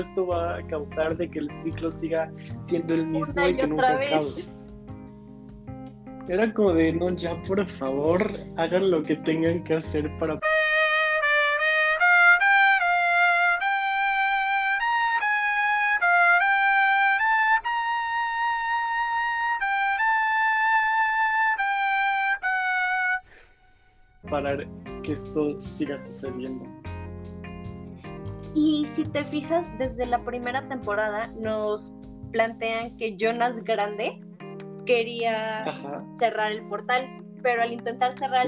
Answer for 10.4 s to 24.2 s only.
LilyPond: \new Staff \with { instrumentName = "trumpet" } { \time 4/4 \tempo 4 = 150 dis''2 d''4 dis''4 | f''4 g''4 f''2 | g''2. ais''4 | gis''2 f''4 g''4~ |
g''4 a''4 ais''2~ | ais''2. g''4 | a''1 | g''2 fis''2 | }